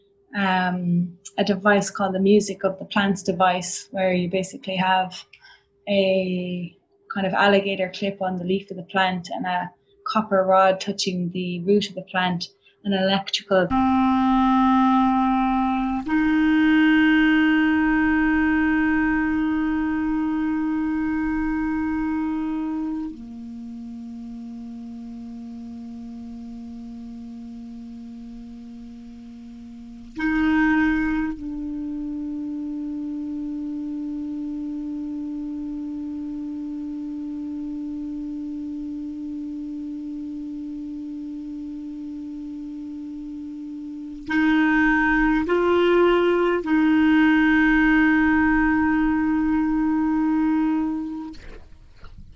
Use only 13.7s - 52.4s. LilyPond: \new Staff \with { instrumentName = "clarinet" } { \time 4/4 \tempo 4 = 51 c'2 dis'2~ | dis'1 | ais1~ | ais2 dis'4 d'4~ |
d'1~ | d'1~ | d'2 dis'4 f'4 | dis'1 | }